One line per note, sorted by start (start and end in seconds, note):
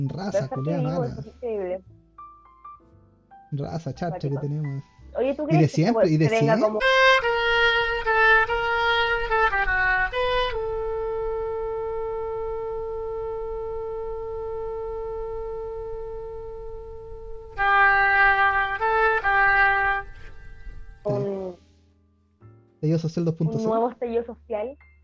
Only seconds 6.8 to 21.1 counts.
6.80 7.21 C5
7.22 8.04 A#4
8.05 8.46 A4
8.48 9.29 A#4
9.29 9.50 A4
9.50 9.66 G4
9.66 10.07 F#4
10.12 10.52 B4
10.52 17.56 A4
17.56 18.79 G4
18.79 19.21 A4
19.22 20.05 G4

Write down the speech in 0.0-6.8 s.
raza, que culiada mala. es. Raza, chacha que tenemos. Oye, ¿tú de crees que siempre, se, y de se venga siempre.